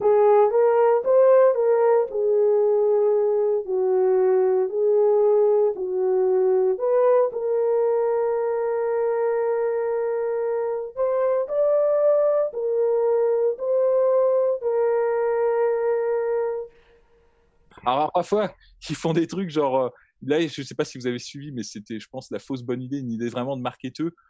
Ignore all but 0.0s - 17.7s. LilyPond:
\new Staff \with { instrumentName = "horn" } { \time 4/4 \tempo 4 = 115 gis'4 ais'4 c''4 ais'4 | gis'2. fis'4~ | fis'4 gis'2 fis'4~ | fis'4 b'4 ais'2~ |
ais'1~ | ais'4 c''4 d''2 | ais'2 c''2 | ais'1 | }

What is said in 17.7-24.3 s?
Ouais. Alors parfois, ils font des trucs genre là, je sais pas si vous avez suivi, mais c'était, je pense, la fausse bonne idée, une idée vraiment de marketeux,